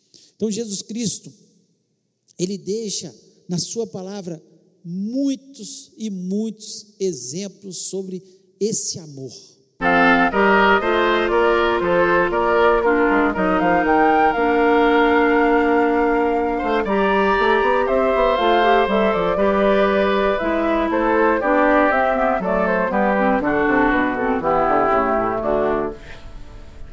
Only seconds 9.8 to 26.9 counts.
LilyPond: <<
  \new Staff \with { instrumentName = "flute" } { \time 4/4 \tempo 4 = 119 f''4 dis''2 d''4 | c''4 d''4 ais'4 dis''8 f''8 | g''4 f''2.~ | f''2 ais''2 |
e''4 f''4 e''8 d''4.~ | d''4 e''4 c''4 d''4 | e''4 d''8 c''8 b'4 a'4 | b'8 a'8 g'2 fis'4 | }
  \new Staff \with { instrumentName = "oboe" } { \time 4/4 a'4 ais'4 c''4 ais'4 | a'4 ais'4 f'4 ais'4~ | ais'1~ | ais'4. c''8 d''2 |
c''2. b'4~ | b'2 a'4 g'4~ | g'4 a'4 g'4 fis'4~ | fis'4 e'2 d'4 | }
  \new Staff \with { instrumentName = "clarinet" } { \time 4/4 c'4 g'4 f'2~ | f'2 d'4 dis'4~ | dis'4 d'2.~ | d'2 g'2~ |
g'4 f'8 g'8 a'4 g'4~ | g'4 e'2 d'4 | c'8 b8 a4 b8 c'8 d'4~ | d'8 c'8 b4 a2 | }
  \new Staff \with { instrumentName = "bassoon" } { \time 4/4 f4 g4 a4 ais4 | f4 ais4. gis8 fis8 f8 | dis4 ais2.~ | ais4. a8 g4 a8 b8 |
c'8 b8 a4 g8 f8 g4~ | g4 gis4 a4 b4 | c'4 fis4 g4 d8 c8 | b,4 e8 d8 cis8 a,8 d4 | }
>>